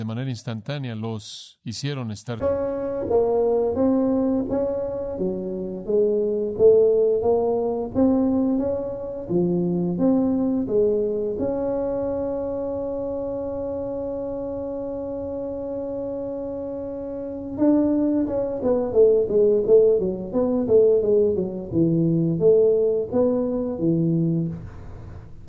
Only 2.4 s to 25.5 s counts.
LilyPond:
\new Staff \with { instrumentName = "tuba" } { \time 4/4 \tempo 4 = 87 cis'4 ais4 c'4 cis'4 | fis4 gis4 a4 ais4 | c'4 cis'4 f4 c'4 | gis4 cis'2.~ |
cis'1~ | cis'2 d'4 cis'8 b8 | a8 gis8 a8 fis8 b8 a8 gis8 fis8 | e4 a4 b4 e4 | }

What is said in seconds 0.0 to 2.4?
manera instantánea los hicieron estar